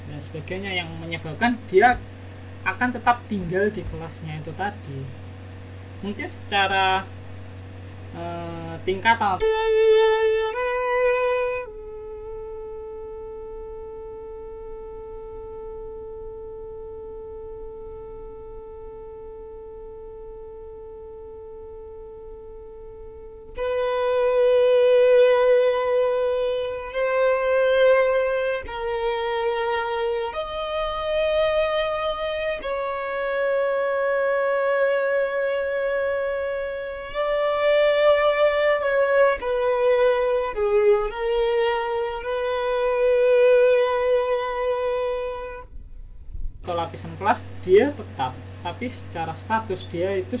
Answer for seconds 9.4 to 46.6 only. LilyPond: \new Staff \with { instrumentName = "violin" } { \time 4/4 \tempo 4 = 53 a'4 b'4 a'2~ | a'1~ | a'1~ | a'8 b'2. c''8~ |
c''4 ais'4. dis''4.~ | dis''8 cis''2.~ cis''8~ | cis''8 d''4. cis''8 b'4 gis'8 | ais'4 b'2. | }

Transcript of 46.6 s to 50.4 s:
atau lapisan kelas dia tetap. Tapi secara status dia itu